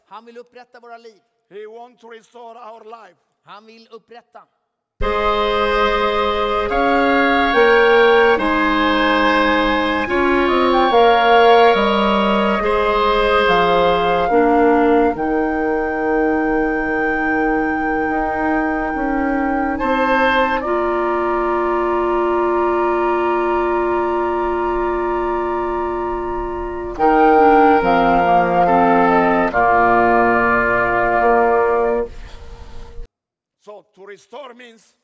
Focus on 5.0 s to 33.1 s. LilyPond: <<
  \new Staff \with { instrumentName = "flute" } { \time 4/4 \tempo 4 = 71 dis''2 f''4 g''4 | gis''2~ gis''8 dis''16 g''16 f''4 | dis''2 f''2 | g''1~ |
g''4. a''4 ais''4.~ | ais''1~ | ais''2 g''4 f''4~ | f''8 dis''8 d''2. | }
  \new Staff \with { instrumentName = "oboe" } { \time 4/4 c''2 cis''2 | c''2 cis''2~ | cis''4 c''2 ais'4~ | ais'1~ |
ais'4. c''4 d''4.~ | d''1~ | d''2 ais'2 | a'4 f'2. | }
  \new Staff \with { instrumentName = "clarinet" } { \time 4/4 gis'2. ais'4 | dis'2 f'4 ais'4~ | ais'4 gis'2 d'4 | dis'1~ |
dis'2~ dis'8 f'4.~ | f'1~ | f'2 dis'8 d'8 c'8 ais8 | c'4 ais2. | }
  \new Staff \with { instrumentName = "bassoon" } { \time 4/4 gis2 cis'4 ais4 | gis2 cis'8 c'8 ais4 | g4 gis4 f4 ais4 | dis2.~ dis8 dis'8~ |
dis'8 cis'4 c'4 ais4.~ | ais1~ | ais2 dis4 f4~ | f4 ais,2 ais4 | }
>>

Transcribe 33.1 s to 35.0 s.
So to restore means